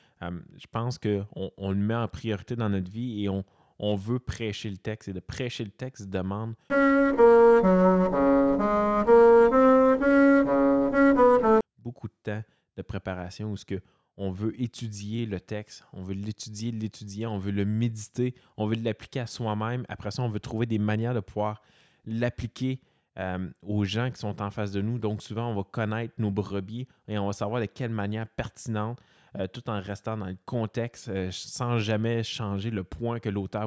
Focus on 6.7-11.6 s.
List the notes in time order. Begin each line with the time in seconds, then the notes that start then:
6.70 C#4
7.17 A#3
7.62 F#3
8.11 C#3
8.58 G#3
9.05 A#3
9.50 C4
10.00 C#4
10.44 C#3
10.91 C#4
11.15 B3
11.42 A3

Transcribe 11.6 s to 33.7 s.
beaucoup de temps de préparation où ce que on veut étudier le texte, on veut l'étudier, l'étudier, on veut le méditer, on veut l'appliquer à soi-même. Après ça, on veut trouver des manières de pouvoir l'appliquer euh, aux gens qui sont en face de nous. Donc, souvent, on va connaître nos brebis et on va savoir de quelle manière pertinente, euh, tout en restant dans le contexte, euh, sans jamais changer le point que l'auteur